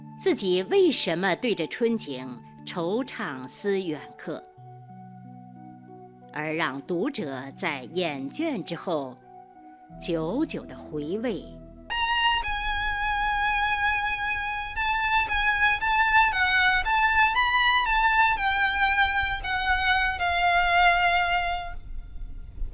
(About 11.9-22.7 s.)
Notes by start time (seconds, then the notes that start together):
11.90 A#5
12.43 G#5
14.75 A5
15.28 G#5
15.80 A5
16.32 F#5
16.85 A5
17.35 B5
17.85 A5
18.37 G5
19.44 F#5
20.19 F5